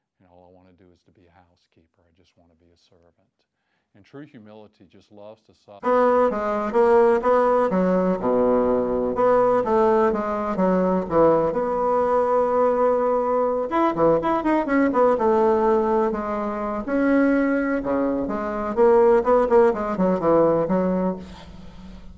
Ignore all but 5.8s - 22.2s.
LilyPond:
\new Staff \with { instrumentName = "bassoon" } { \time 4/4 \tempo 4 = 125 b4 gis4 ais4 b4 | fis4 b,2 b4 | a4 gis4 fis4 e4 | b1~ |
b8 e'8 e8 e'8 dis'8 cis'8 b8 a8~ | a4. gis4. cis'4~ | cis'4 cis4 gis4 ais4 | b8 ais8 gis8 fis8 e4 fis4 | }